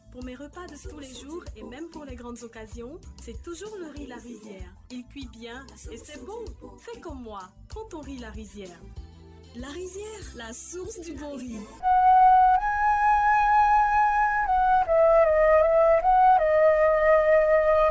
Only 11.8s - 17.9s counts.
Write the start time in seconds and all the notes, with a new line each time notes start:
11.80 F#5
12.56 G#5
14.45 F#5
14.86 E5
15.24 D#5
15.62 E5
16.01 F#5
16.38 D#5